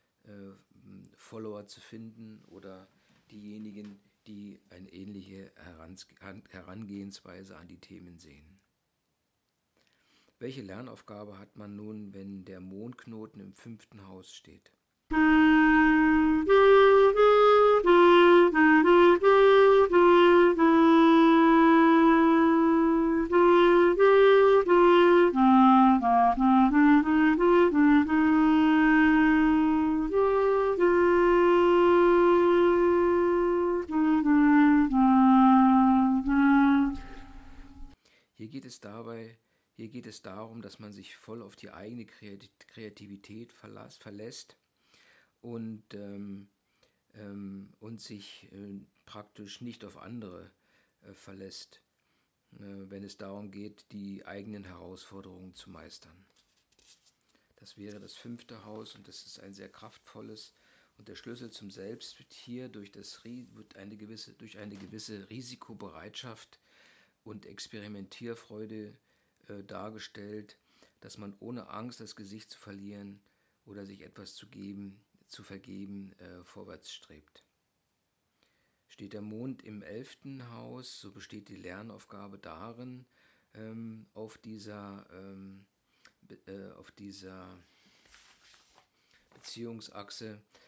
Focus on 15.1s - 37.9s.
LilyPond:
\new Staff \with { instrumentName = "clarinet" } { \time 4/4 \tempo 4 = 88 dis'2 g'4 gis'4 | f'4 dis'8 f'8 g'4 f'4 | e'1 | f'4 g'4 f'4 c'4 |
ais8 c'8 d'8 dis'8 f'8 d'8 dis'4~ | dis'2 g'4 f'4~ | f'2.~ f'8 dis'8 | d'4 c'2 cis'4 | }